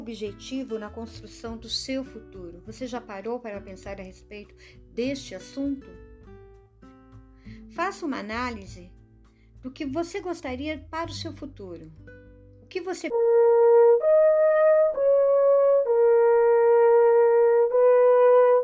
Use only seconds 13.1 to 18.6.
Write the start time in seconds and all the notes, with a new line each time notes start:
13.10 A#4
14.00 D#5
14.94 C#5
15.86 A#4
17.70 B4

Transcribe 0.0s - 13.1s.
objetivo na construção do seu futuro? Você já parou para pensar a respeito deste assunto? Faça uma análise do que você gostaria para o seu futuro que você